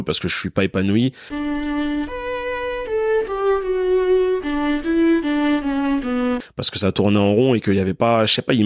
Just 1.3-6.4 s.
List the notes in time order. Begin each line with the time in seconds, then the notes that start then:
1.30 D4
2.07 B4
2.86 A4
3.27 G4
3.61 F#4
4.43 D4
4.83 E4
5.23 D4
5.61 C#4
6.02 B3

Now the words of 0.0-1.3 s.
parce que je suis pas épanoui